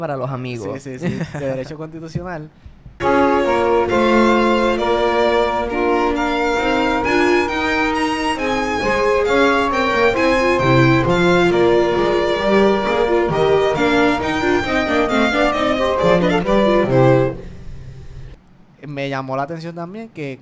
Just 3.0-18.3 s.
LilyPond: <<
  \new Staff \with { instrumentName = "violin" } { \time 4/4 \tempo 4 = 134 cis''2 f''2 | d''2 ais'4 f''4~ | f''4 gis''4 g''4 ais''4 | gis''2 f''4 g''4 |
gis''4 g''4 f''4 d''4~ | d''2. dis''4 | f''4 g''2 f''4 | dis''4 d''8 dis''16 f''16 d''4 c''4 | }
  \new Staff \with { instrumentName = "saxophone" } { \time 4/4 gis'4 ais'4 c''2 | ais'2 f'4 ais'4~ | ais'1 | gis'4 c''4 cis''2 |
c''2. ais'4~ | ais'1~ | ais'2 dis''4. d''8~ | d''8 c''4 b'16 a'16 b'4 g'4 | }
  \new Staff \with { instrumentName = "viola" } { \time 4/4 f'1~ | f'2 d'2 | dis'4 f'4 dis'2~ | dis'4 gis'2 ais'4 |
e'8 f'8 e'4 f'2~ | f'4 g'4 gis'8 f'8 g'4 | d'4 dis'8 f'8 dis'8 d'8 c'8 d'8 | dis'8 g'8 gis'8 d'8 g'8 f'8 e'4 | }
  \new Staff \with { instrumentName = "double bass" } { \time 4/4 cis'4 ais4 a2 | ais1 | c'4 d'4 dis'2 | c'4 gis4 cis'4 c'8 ais8 |
c'4 c4 f4 ais4 | gis4 g4 ais4 dis4 | ais4 dis'8 d'8 c'8 ais8 a8 b8 | c'4 f4 g4 c4 | }
>>